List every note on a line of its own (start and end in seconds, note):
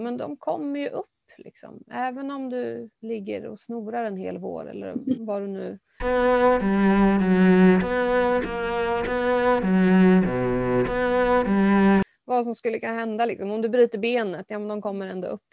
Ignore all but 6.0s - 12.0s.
6.01 6.60 B3
6.60 7.20 G3
7.20 7.80 F#3
7.81 8.42 B3
8.44 9.04 A#3
9.06 9.62 B3
9.62 10.23 F#3
10.25 10.85 B2
10.87 11.45 B3
11.45 12.02 G3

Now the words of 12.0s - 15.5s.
vad som skulle kunna hända. Liksom. Om du bryter benet, ja men de kommer ändå upp.